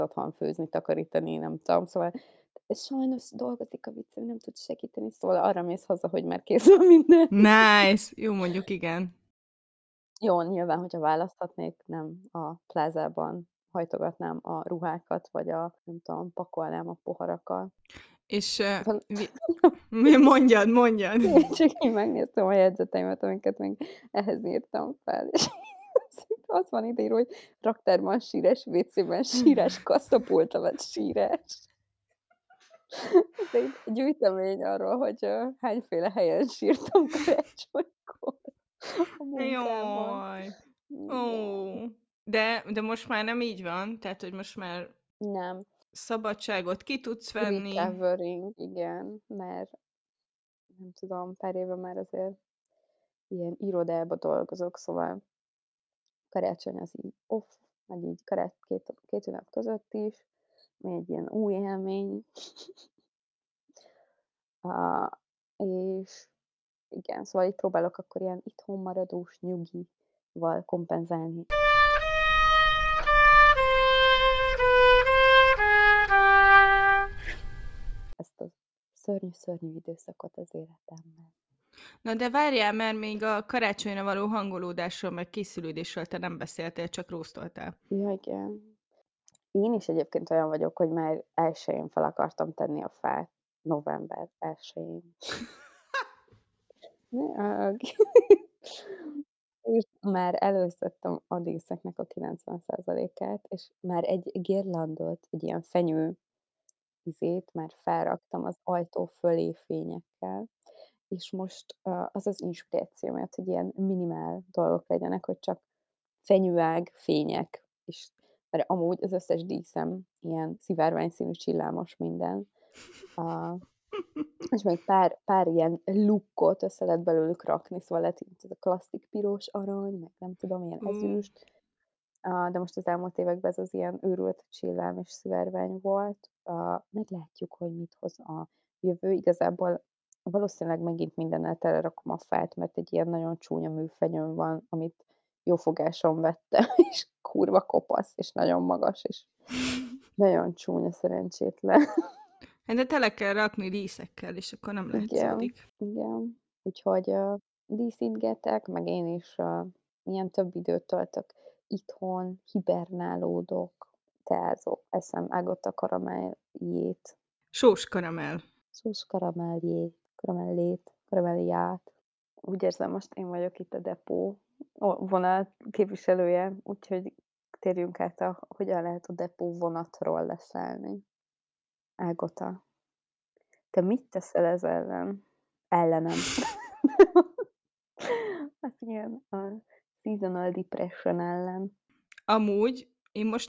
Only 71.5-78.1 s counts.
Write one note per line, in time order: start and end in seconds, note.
71.50 71.99 D5
71.99 73.01 D#5
73.05 73.55 D5
73.55 74.57 C5
74.58 75.05 B4
75.05 75.56 C5
75.57 76.08 G#4
76.08 77.10 G4